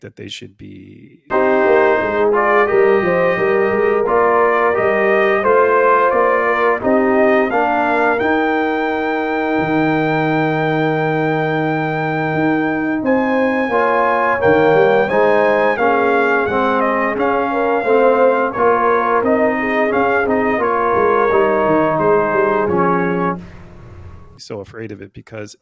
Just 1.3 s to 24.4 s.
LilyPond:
<<
  \new Staff \with { instrumentName = "trumpet" } { \time 4/4 \tempo 4 = 87 c''4. d''8 dis''2 | d''4 dis''4 c''4 d''4 | dis''4 f''4 g''2~ | g''1~ |
g''4 gis''2 g''4 | gis''4 f''4 fis''8 dis''8 f''4~ | f''4 cis''4 dis''4 f''8 dis''8 | cis''2 c''4 cis''4 | }
  \new Staff \with { instrumentName = "horn" } { \time 4/4 g'4 gis'4 ais'8 c''8 ais'4~ | ais'2 c''4. ais'8 | g'4 ais'2.~ | ais'1~ |
ais'4 c''4 cis''2 | c''4 gis'2~ gis'8 ais'8 | c''4 ais'4. gis'4. | ais'2 gis'2 | }
  \new Staff \with { instrumentName = "trombone" } { \time 4/4 dis'4. f'8 g'2 | f'4 g'4 f'2 | dis'4 d'4 dis'2~ | dis'1~ |
dis'2 f'4 ais4 | dis'4 cis'4 c'4 cis'4 | c'4 f'4 dis'4 cis'8 dis'8 | f'4 dis'2 cis'4 | }
  \new Staff \with { instrumentName = "tuba" } { \time 4/4 c'8 ais8 gis4 g8 f8 g8 gis8 | ais4 g4 a4 ais4 | c'4 ais4 dis'2 | dis1 |
dis'4 c'4 ais4 dis8 g8 | gis4 ais4 gis4 cis'4 | a4 ais4 c'4 cis'8 c'8 | ais8 gis8 g8 dis8 gis8 g8 f4 | }
>>